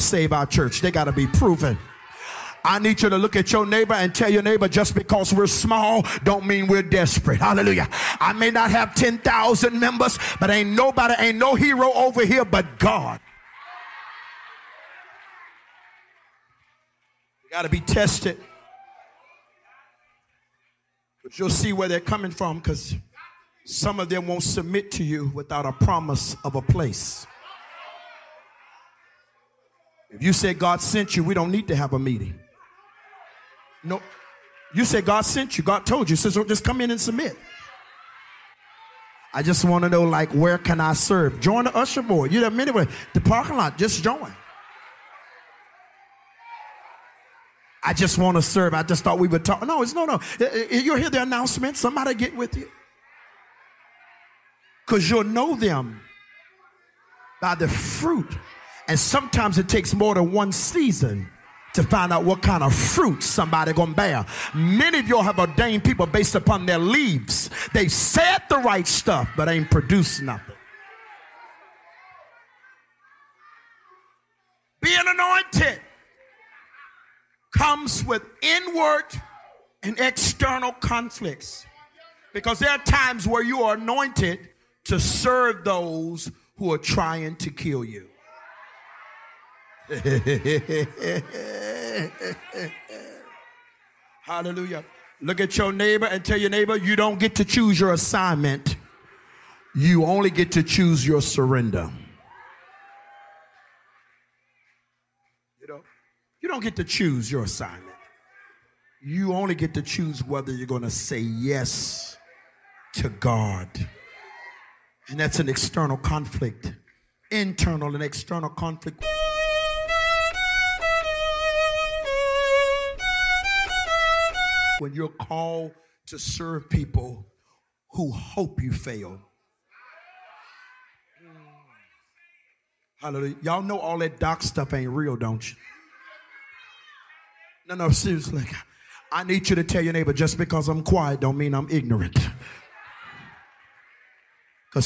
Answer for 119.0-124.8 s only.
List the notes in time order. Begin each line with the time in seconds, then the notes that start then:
119.02 D#5
119.87 E5
120.33 F#5
120.81 E5
121.03 D#5
122.04 C#5
122.99 F#5
123.43 G5
123.69 F#5
123.86 E5
124.34 F#5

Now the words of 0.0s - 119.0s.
save our church. They got to be proven. I need you to look at your neighbor and tell your neighbor just because we're small don't mean we're desperate. Hallelujah. I may not have 10,000 members, but ain't nobody, ain't no hero over here but God. You got to be tested. But you'll see where they're coming from because some of them won't submit to you without a promise of a place. If you say God sent you, we don't need to have a meeting. No, you say God sent you, God told you, so just come in and submit. I just want to know, like, where can I serve? Join the usher board. You know, anyway, the parking lot, just join. I just want to serve. I just thought we would talk. No, it's no, no. Eh, eh, eh, you hear the announcement. Somebody get with you because you'll know them by the fruit. And sometimes it takes more than one season to find out what kind of fruit somebody gonna bear. Many of y'all have ordained people based upon their leaves. They said the right stuff, but ain't produced nothing. Being anointed comes with inward and external conflicts. Because there are times where you are anointed to serve those who are trying to kill you. Hallelujah. Look at your neighbor and tell your neighbor, you don't get to choose your assignment. You only get to choose your surrender. You know, you don't get to choose your assignment. You only get to choose whether you're going to say yes to God. And that's an external conflict, internal and external conflict